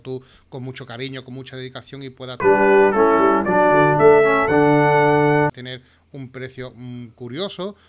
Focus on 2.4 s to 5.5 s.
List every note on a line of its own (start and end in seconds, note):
2.40 2.93 G3
2.40 2.93 D4
2.40 2.94 G4
2.40 2.91 B4
2.91 3.18 A3
2.91 3.46 C#4
2.91 3.46 E4
2.91 3.43 A4
3.18 3.44 G3
3.45 3.70 F#3
3.45 4.23 D4
3.45 3.98 F#4
3.45 3.96 D5
3.70 3.96 D3
3.98 4.48 A3
3.98 5.50 A4
3.98 4.47 E5
4.23 4.49 C#4
4.47 5.50 D3
4.47 5.50 D4
4.47 5.50 F#5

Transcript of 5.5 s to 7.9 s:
tener un precio mm, curioso